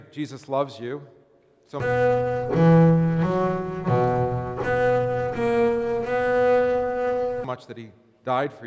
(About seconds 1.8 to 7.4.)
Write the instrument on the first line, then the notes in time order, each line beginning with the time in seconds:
double bass
1.80 B3
2.54 E3
3.22 F#3
3.88 B2
4.63 B3
5.34 A#3
6.04 B3